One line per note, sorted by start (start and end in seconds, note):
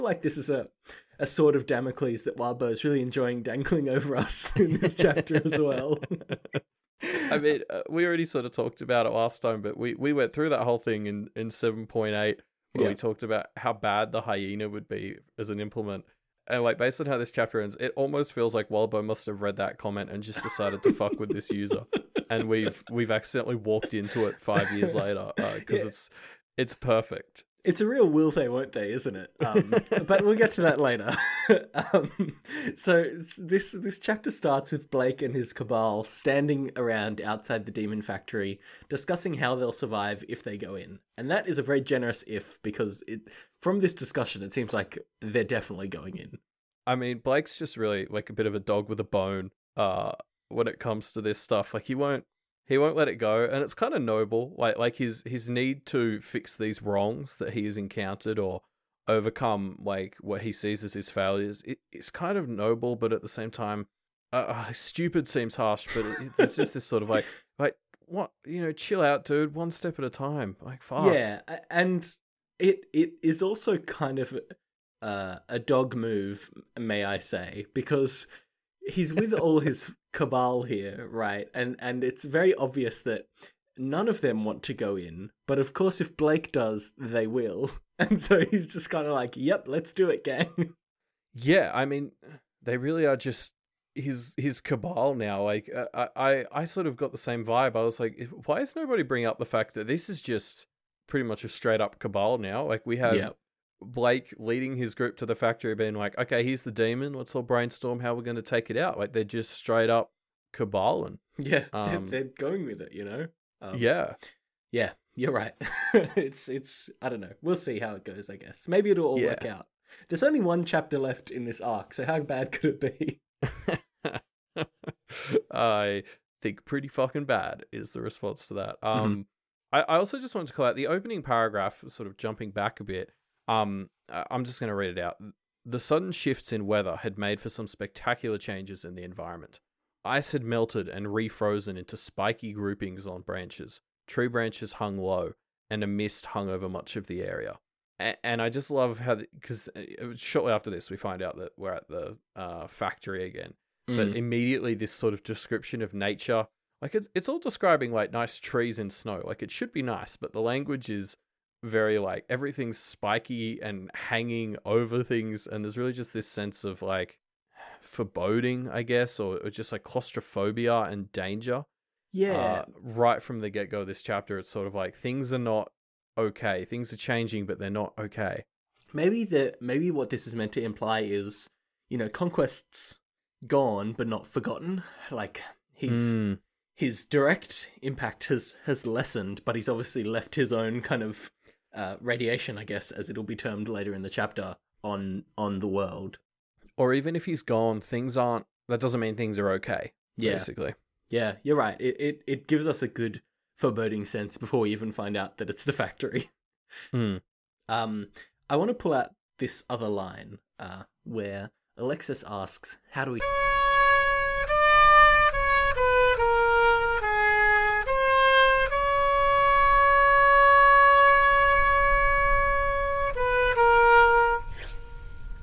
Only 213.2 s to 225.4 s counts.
213.20 214.47 C#5
214.47 215.32 D5
215.32 215.74 C#5
215.75 216.17 B4
216.17 217.01 A#4
217.01 217.86 G#4
217.86 218.69 C5
218.69 223.13 C#5
223.15 223.56 B4
223.56 224.40 A#4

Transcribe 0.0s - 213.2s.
like this is a a sword of Damocles that Wildbow is really enjoying dangling over us in this chapter as well. I mean, uh, we already sort of talked about it last time, but we, we went through that whole thing in, in 7.8 where Yeah. we talked about how bad the hyena would be as an implement. And like based on how this chapter ends, it almost feels like Wildbow must have read that comment and just decided to fuck with this user. And we've we've accidentally walked into it five years later because Yeah. it's it's perfect. It's a real will they, won't they, isn't it? Um, but we'll get to that later. um, so this this chapter starts with Blake and his cabal standing around outside the demon factory, discussing how they'll survive if they go in. And that is a very generous if because it from this discussion it seems like they're definitely going in. I mean, Blake's just really like a bit of a dog with a bone uh, when it comes to this stuff. Like he won't he won't let it go, and it's kind of noble. Like like his his need to fix these wrongs that he has encountered or overcome like what he sees as his failures. It, it's kind of noble, but at the same time, uh, uh, stupid seems harsh. But it, it's just this sort of like like what you know, chill out, dude. One step at a time. Like fuck. Yeah, and it it is also kind of uh, a dog move, may I say, because he's with all his cabal here, right? And and it's very obvious that none of them want to go in, but of course, if Blake does, they will. And so he's just kind of like, "Yep, let's do it, gang." Yeah, I mean, they really are just his his cabal now. Like, uh, I I I sort of got the same vibe. I was like, why is nobody bringing up the fact that this is just pretty much a straight up cabal now? Like, we have Yep. Blake leading his group to the factory, being like, okay, here's the demon. Let's all brainstorm how we're going to take it out. Like, they're just straight up cabaling. Yeah, Um, they're, they're going with it, you know. Um, yeah, Yeah, you're right. it's it's I don't know. We'll see how it goes, I guess. Maybe it'll all Yeah. work out. There's only one chapter left in this arc, so how bad could it be? I think pretty fucking bad is the response to that. Um, I, I also just wanted to call out the opening paragraph, sort of jumping back a bit. Um, I- I'm just going to read it out. The sudden shifts in weather had made for some spectacular changes in the environment. Ice had melted and refrozen into spiky groupings on branches. Tree branches hung low, and a mist hung over much of the area. A- And I just love how, because shortly after this, we find out that we're at the uh, factory again but Mm. immediately this sort of description of nature like it's, it's all describing like nice trees in snow like it should be nice but the language is very like everything's spiky and hanging over things and there's really just this sense of like foreboding i guess or, or just like claustrophobia and danger. Yeah, uh, right from the get-go of this chapter it's sort of like things are not okay things are changing but they're not okay. Maybe the maybe what this is meant to imply is, you know, conquest's gone but not forgotten. Like he's Mm, his direct impact has has lessened, but he's obviously left his own kind of uh, radiation, I guess, as it'll be termed later in the chapter, on on the world. or even if he's gone things aren't that doesn't mean things are okay Yeah. basically Yeah, you're right. It, it it gives us a good foreboding sense before we even find out that it's the factory. Hmm. Um, I want to pull out this other line uh, where Alexis asks, "How do we